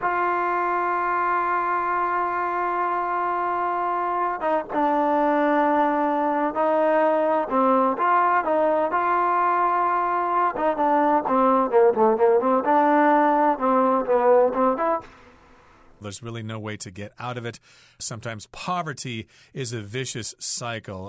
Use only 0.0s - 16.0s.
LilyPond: \new Staff \with { instrumentName = "trombone" } { \time 4/4 \tempo 4 = 128 f'1~ | f'1~ | f'4. dis'8 d'2~ | d'2 dis'2 |
c'4 f'4 dis'4 f'4~ | f'2~ f'8 dis'8 d'4 | c'4 ais8 a8 ais8 c'8 d'4~ | d'4 c'4 b4 c'8 e'8 | }